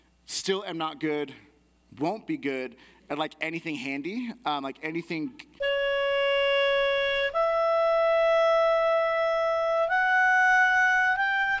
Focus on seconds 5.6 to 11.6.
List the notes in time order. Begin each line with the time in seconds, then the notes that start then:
5.60 C#5
7.33 E5
9.88 F#5
11.16 G5